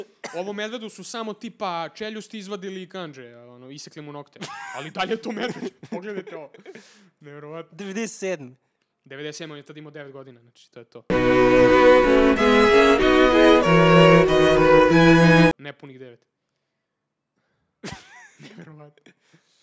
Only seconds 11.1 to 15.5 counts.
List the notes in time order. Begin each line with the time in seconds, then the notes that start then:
11.10 B2 D#4 F#4 B4
11.71 B3
12.03 A3 C#4
12.35 G#3 B3 G#4 E5
12.69 A#3 C#4
12.97 B3 D#4 F#4 D#5
13.31 E4 G#4
13.61 E3 F#4 A#4 C#5
14.26 D#3 B4 D#5
14.57 B4
14.89 E3 E4 G#5
15.19 D#4